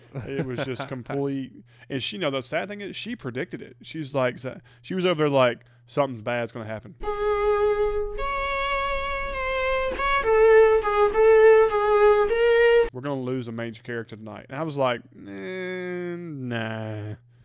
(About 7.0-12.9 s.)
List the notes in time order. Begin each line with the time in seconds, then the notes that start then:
7.03 G#4
8.17 C#5
9.33 C5
9.97 C#5
10.23 A4
10.82 G#4
11.13 A4
11.69 G#4
12.29 A#4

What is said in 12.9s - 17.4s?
We're going to lose a major character tonight. And I was like, eh, nah.